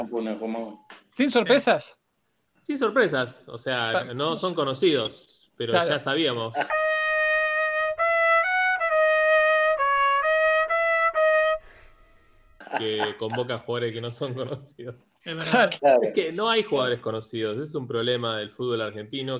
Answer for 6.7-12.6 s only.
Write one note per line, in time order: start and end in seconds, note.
6.70 7.95 D#5
7.98 8.43 E5
8.43 8.77 F#5
8.79 8.90 E5
8.90 9.77 D#5
9.77 10.22 C#5
10.22 10.67 D#5
10.68 11.14 E5
11.14 11.59 D#5